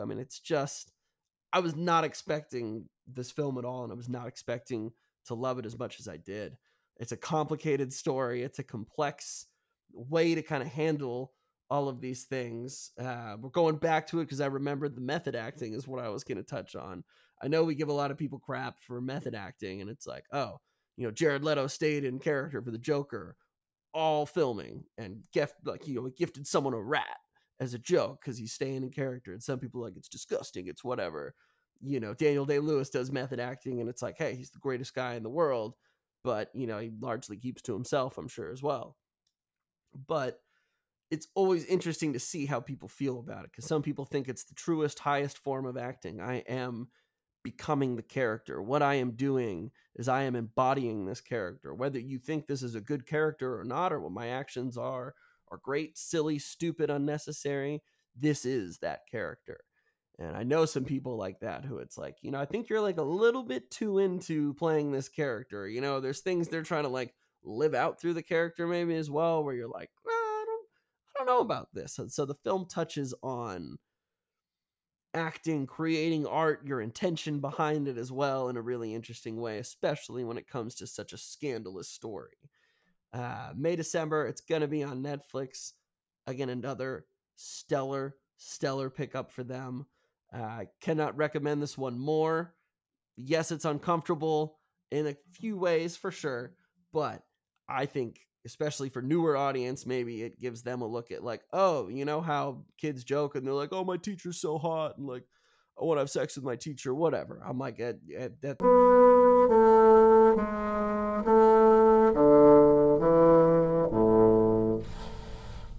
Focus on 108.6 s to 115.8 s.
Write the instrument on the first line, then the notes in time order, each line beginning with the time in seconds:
bassoon
108.60 B3
109.47 A3
110.35 G#3
111.24 A3
112.13 D3
112.99 E3
113.90 A2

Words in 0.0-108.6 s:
mean it's just I was not expecting this film at all and I was not expecting to love it as much as I did. It's a complicated story. It's a complex way to kind of handle all of these things. Uh, we're going back to it because I remembered the method acting is what I was going to touch on. I know we give a lot of people crap for method acting, and it's like, oh, you know, Jared Leto stayed in character for the Joker, all filming, and gift like you know, gifted someone a rat as a joke because he's staying in character, and some people like it's disgusting, it's whatever. You know, Daniel Day Lewis does method acting, and it's like, hey, he's the greatest guy in the world, but you know, he largely keeps to himself, I'm sure as well. But it's always interesting to see how people feel about it because some people think it's the truest, highest form of acting. I am becoming the character. What I am doing is I am embodying this character. Whether you think this is a good character or not, or what my actions are, are great, silly, stupid, unnecessary, this is that character. And I know some people like that who it's like, you know, I think you're like a little bit too into playing this character. You know, there's things they're trying to like live out through the character maybe as well, where you're like, I don't know about this. And so the film touches on acting, creating art, your intention behind it as well in a really interesting way, especially when it comes to such a scandalous story. Uh, May, December, it's going to be on Netflix. Again, another stellar, stellar pickup for them. I uh, cannot recommend this one more. Yes, it's uncomfortable in a few ways for sure, but I think especially for newer audience, maybe it gives them a look at like, oh, you know how kids joke and they're like, oh, my teacher's so hot and like, oh, I want to have sex with my teacher, whatever. I'm like, that